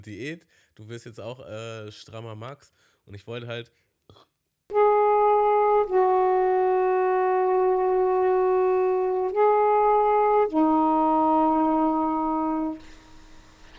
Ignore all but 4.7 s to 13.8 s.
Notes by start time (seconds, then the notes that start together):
4.70 G#4
5.86 F#4
9.32 G#4
10.47 D#4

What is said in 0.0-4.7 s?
Diät, du wirst jetzt auch äh, strammer Max. Und ich wollte halt,